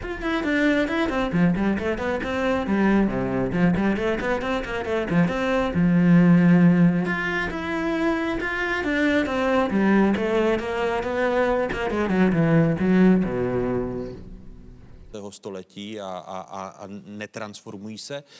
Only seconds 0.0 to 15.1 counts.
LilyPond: \new Staff \with { instrumentName = "cello" } { \time 4/4 \tempo 4 = 136 f'8 e'8 d'4 e'8 c'8 f8 g8 | a8 b8 c'4 g4 c4 | f8 g8 a8 b8 c'8 ais8 a8 f8 | c'4 f2. |
f'4 e'2 f'4 | d'4 c'4 g4 a4 | ais4 b4. ais8 gis8 fis8 | e4 fis4 b,2 | }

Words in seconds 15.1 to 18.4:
století a, a, a netransformují se,